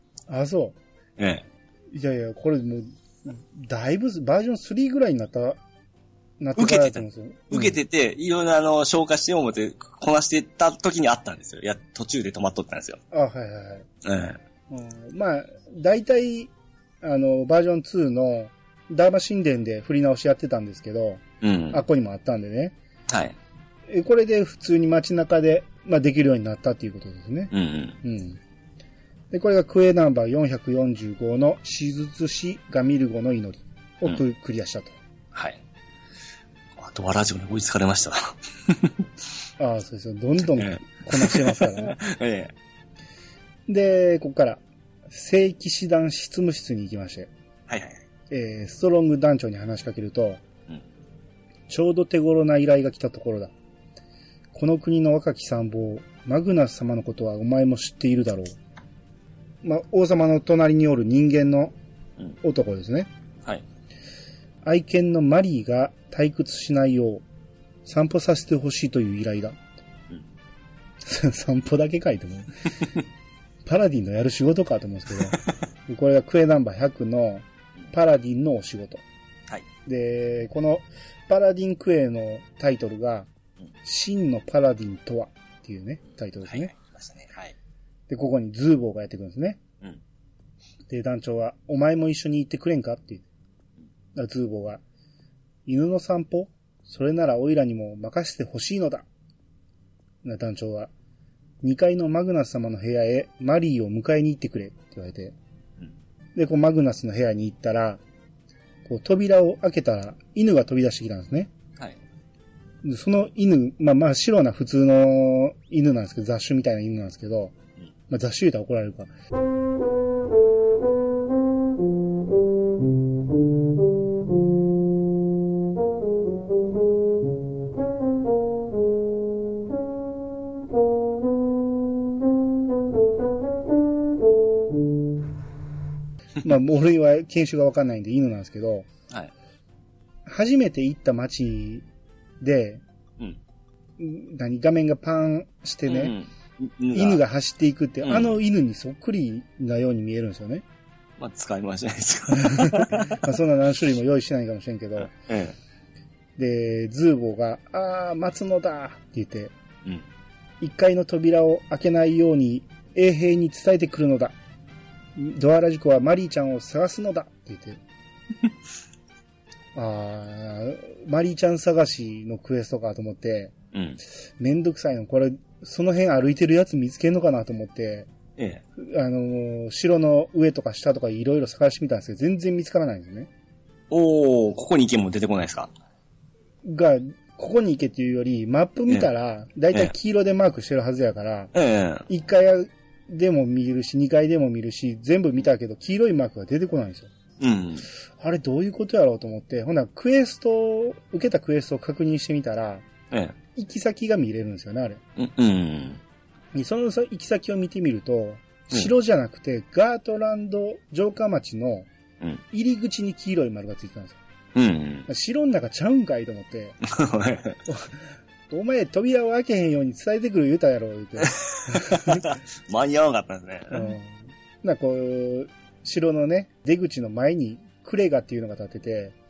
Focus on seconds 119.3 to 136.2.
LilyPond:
\new Staff \with { instrumentName = "tuba" } { \time 4/4 \tempo 4 = 121 c'4 b4 a4 b4 | c'4 f4 g4 c4 | d4 g4 f2~ | f4 ais8 gis8 fis8 g8 gis4 |
cis4 cis'8 c'8 ais4 gis4~ | gis4 cis'2 ais4 | b2 c'4 b8 a8 | b8 cis'8 d'4 a4 d4 | }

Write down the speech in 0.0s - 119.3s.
あそええ。う。いやいや、これもう、だいぶバージョン3ぐらいになった、なってからだと思うんですよ。受けてて、いろいろあの、消化して思って、こなしてた時にあったんですよ。いや、途中で止まっとったんですよ。うん、あ、はいはいはい。えうんまあ、大体、あの、バージョン2の、ダーマ神殿で振り直しやってたんですけど、え。うん。あっこにもあったんでね。はい。えこれで普通に街中で、まあ、できるようになったっていうことですね。うんうん。うん。で、これがクエナンバー445の手術師ガミルゴの祈り をク,、クリアしたと。はい。あとはラジオに追いつかれましたわ。ああ、そうですよ。どんどんえこなしてますからね。ええ。で、ここから、聖騎士団執務室に行きまして、はいはい。えー、ストロング団長に話しかけると、うんちょうど手頃な依頼が来たところだ。この国の若き参謀、マグナス様のことはお前も知っているだろう。まあ、王様の隣におる人間のうん男ですね。はい。愛犬のマリーが退屈しないよう、散歩させてほしいという依頼だ。うん散歩だけ書いても。パラディンのやる仕事かと思うんです けど、 これがクエナンバー100の パラディンのお仕事。はい。で、このパラディンクエのタイトルがうん、真のパラディンとはっていうね、タイトルですはい。ましたね。はい。で、ここにズーボーがやってくるんですね。うん。で、団長は、お前も一緒に行ってくれんかって言う。だズーボーが、犬の散歩それならオイラにも任せてほしいのだ。な団長は、2階のマグナス様の部屋へマリーを迎えに行ってくれって言われて、うんで、こうマグナスの部屋に行ったら、こう扉を開けたら犬が飛び出してきたんですね。はい。でその犬、まあまあ白な普通の犬なんですけど、雑種みたいな犬なんですけど、うんまあ雑種言うたら怒られるか。